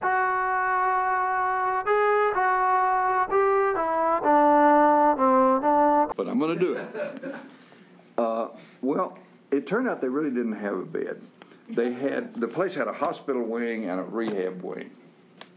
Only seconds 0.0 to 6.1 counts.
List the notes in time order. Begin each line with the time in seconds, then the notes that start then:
0.02 F#4
1.86 G#4
2.34 F#4
3.30 G4
3.75 E4
4.23 D4
5.16 C4
5.61 D4